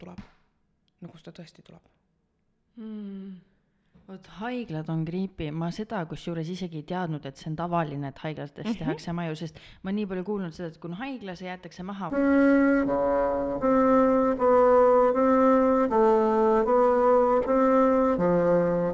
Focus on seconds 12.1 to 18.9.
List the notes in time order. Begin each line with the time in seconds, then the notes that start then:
12.10 C#4
12.85 C#3
13.60 C4
14.38 B3
15.13 C4
15.89 A3
16.64 B3
17.45 C4
18.17 F3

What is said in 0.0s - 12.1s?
tuleb? no kust ta tõesti tuleb mm.? Vot haiglad on creepy, ma seda kusjuures isegi ei teadnud, et see on tavaline, et haiglates mm -hmm. tehakse maju, sest ma nii palju kuulnud seda, et kui haiglas jäetakse maha,